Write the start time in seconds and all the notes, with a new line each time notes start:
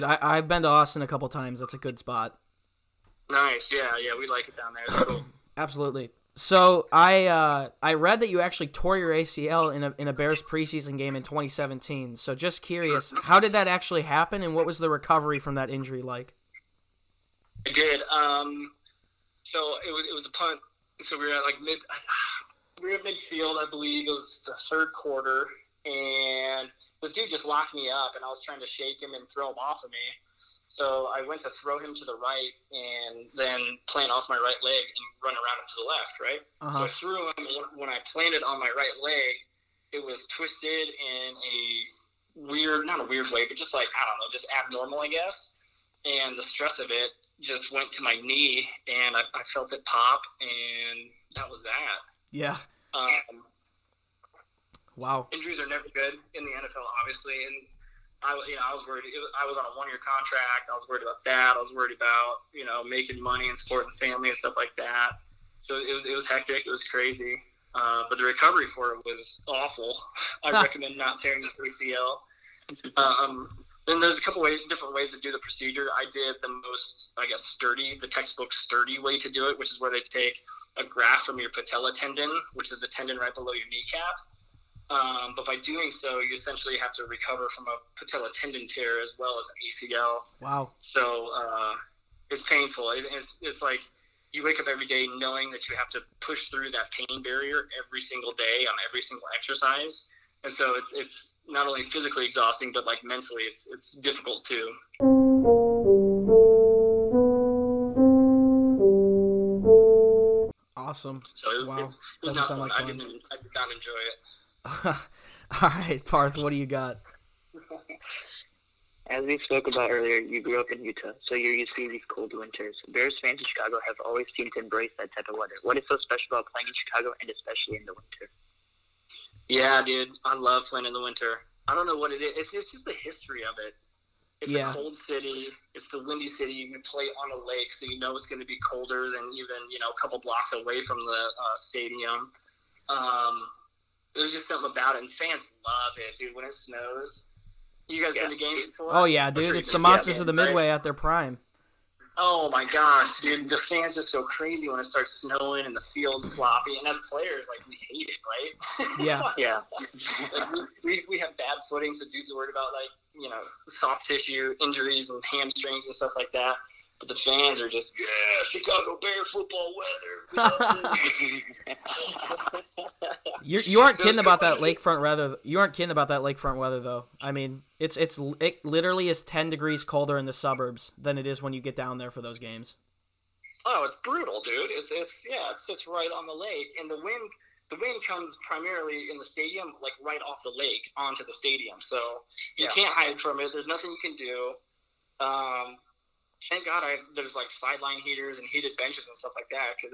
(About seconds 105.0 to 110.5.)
105.00 C4
105.44 A#3
105.84 G3
106.27 A3
107.11 B3
107.96 C4
108.78 G3
109.64 A3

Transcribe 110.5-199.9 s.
Awesome. So it, Wow. it, it was Doesn't not sound fun. like I fun. didn't I did not enjoy it. All right, Parth, what do you got? As we spoke about earlier, you grew up in Utah, so you're used to these cold winters. Bears fans in Chicago have always seemed to embrace that type of weather. What is so special about playing in Chicago and especially in the winter? Yeah, dude, I love playing in the winter. I don't know what it is. It's, it's just the history of it. It's Yeah. a cold city. It's the windy city. You can play on a lake, so you know it's going to be colder than even you know a couple blocks away from the uh, stadium. Um, there's just something about it, and fans love it, dude. When it snows, you guys Yeah. been to games before? Oh yeah, dude, sure it's the did. monsters Yeah, of the right? Midway at their prime. Oh my gosh, dude! The fans just go crazy when it starts snowing and the field's sloppy. And as players, like we hate it, right? Yeah. Yeah. like we, we, we have bad footing, so dudes are worried about like you know soft tissue injuries and hamstrings and stuff like that. But the fans are just yeah, Chicago Bear football weather. We love it." You you aren't So kidding about that lakefront weather. You aren't kidding about that lakefront weather though. I mean, it's it's it literally is ten degrees colder in the suburbs than it is when you get down there for those games. Oh, it's brutal, dude. It's it's yeah, it sits right on the lake, and the wind the wind comes primarily in the stadium, like right off the lake onto the stadium. So you Yeah. can't hide from it. There's nothing you can do. Um, thank God I there's like sideline heaters and heated benches and stuff like that because